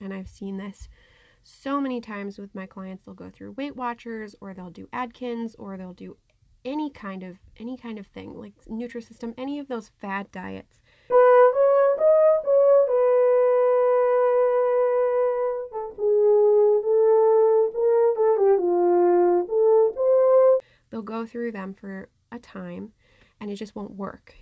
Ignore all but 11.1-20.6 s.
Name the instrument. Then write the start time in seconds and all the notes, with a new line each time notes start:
horn
11.10 B4
11.52 C#5
11.97 D#5
12.44 C#5
12.87 B4
15.71 A4
15.98 G#4
16.82 A4
17.74 A#4
18.16 A4
18.37 G4
18.58 F4
19.48 A4
19.96 C5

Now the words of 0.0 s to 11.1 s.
And I've seen this so many times with my clients. They'll go through Weight Watchers or they'll do Atkins or they'll do any kind of any kind of thing like Nutrisystem, any of those fad diets.